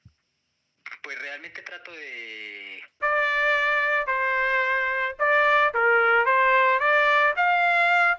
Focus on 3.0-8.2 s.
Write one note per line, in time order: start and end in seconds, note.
3.01 4.07 D5
4.07 5.16 C5
5.19 5.73 D5
5.73 6.25 A#4
6.25 6.79 C5
6.79 7.34 D5
7.36 8.18 F5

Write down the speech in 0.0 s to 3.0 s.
Pues realmente trato de,